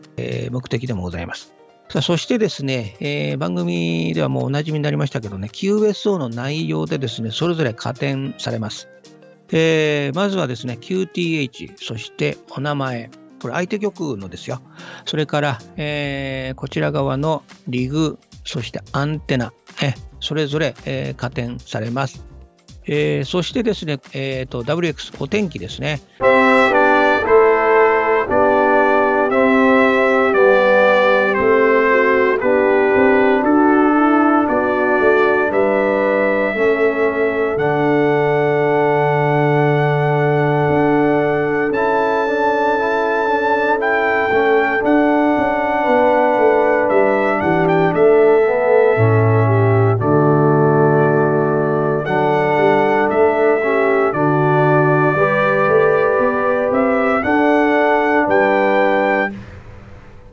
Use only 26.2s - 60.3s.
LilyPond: <<
  \new Staff \with { instrumentName = "trumpet" } { \time 4/4 \tempo 4 = 58 e''8 d''8 c''4 d''4 e''4 | d''4 c''4 b'4 a'4 | d''4 e''2 fis''4~ | fis''2. a''4~ |
a''4 g''4 fis''2 | e''8 fis''16 g''16 e''2 d''4~ | d''4 fis''4 e''4 d''4~ | d''4. e''8 fis''4 g''4 | }
  \new Staff \with { instrumentName = "horn" } { \time 4/4 g'4 a'4 g'2~ | g'4. fis'8 g'4 fis'8 e'8 | fis'4 b'4 a'2~ | a'1~ |
a'2. b'4~ | b'8 g'8 a'4. g'8 fis'4~ | fis'4 a'4. g'8 fis'4 | b'2 a'4 b'4 | }
  \new Staff \with { instrumentName = "trombone" } { \time 4/4 c'8 d'8 e'4 d'4 c'4 | b4 c'4 d'2~ | d'2 cis'4 d'4~ | d'2. e'8 d'8 |
e'8 d'8 e'8 cis'8 d'2~ | d'4. b8 cis'4 a4~ | a4 d'4. cis'8 d'4 | g'2 d'2 | }
  \new Staff \with { instrumentName = "tuba" } { \time 4/4 c'8 b8 a4 b4 c'4 | g4 a4 b8 c'8 d'4 | b8 a8 g4 a4 d4~ | d2 d'4 cis'4~ |
cis'4. a8 d'8 cis'8 b8 a8 | g8 e8 a4 a,4 d4~ | d4 fis8 g8 a4 d4 | g8 a8 b8 c'8 d'4 g4 | }
>>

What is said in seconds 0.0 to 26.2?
えー、目的でもございます。さあそしてですね、えー、番組ではもうおなじみになりましたけどね、QSO の内容でですね、それぞれ加点されます。えー、まずはですね、QTH、そしてお名前。これ相手局のですよ。それから、えー、こちら側のリグ、そしてアンテナ、えそれぞれ、えー、加点されます。えー、そしてですね、えーと、WX、お天気ですね。